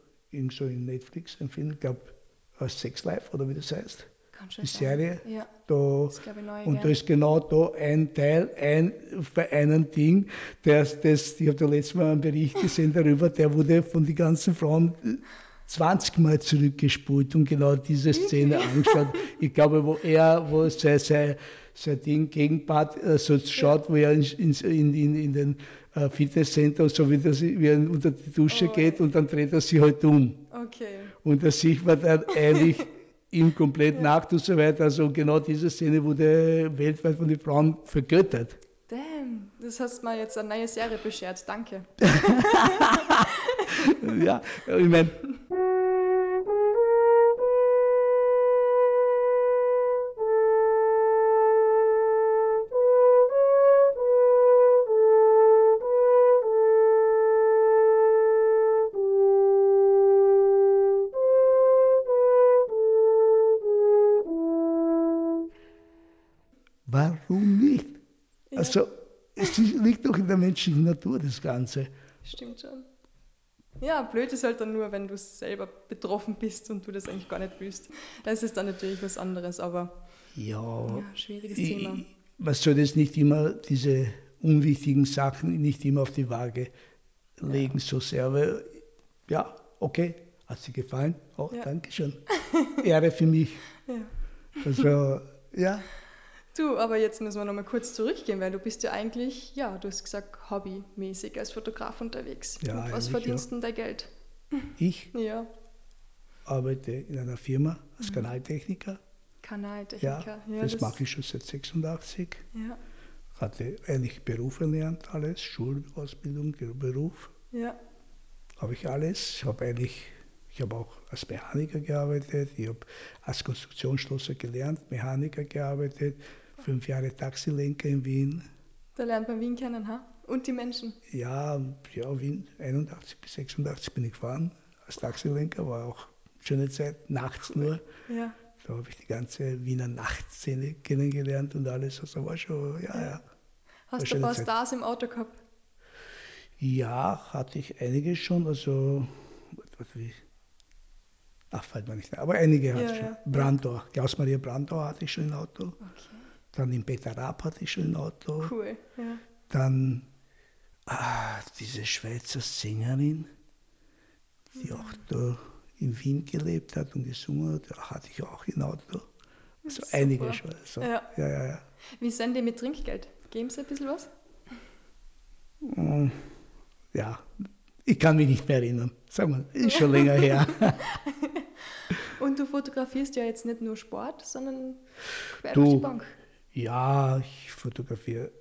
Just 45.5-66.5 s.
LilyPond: \new Staff \with { instrumentName = "horn" } { \time 4/4 \tempo 4 = 96 fis'4. gis'8 ais'4 b'4~ | b'2.~ b'8 a'8~ | a'2.~ a'8 b'8~ | b'8 cis''4 b'4. a'4~ |
a'8 b'4 a'2~ a'8~ | a'4. g'2~ g'8~ | g'4 c''4. b'4 a'8~ | a'4 gis'4 e'2 | }